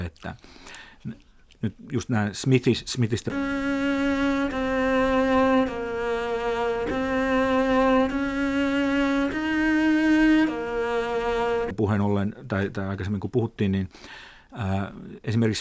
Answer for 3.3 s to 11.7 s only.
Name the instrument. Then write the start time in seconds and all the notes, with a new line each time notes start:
cello
3.30 C#4
4.51 C4
5.67 A#3
6.89 C4
8.09 C#4
9.32 D#4
10.47 A#3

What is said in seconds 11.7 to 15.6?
puheen ollen, tai, tai aikaisemmin kun puhuttiin, niin ää, esimerkiksi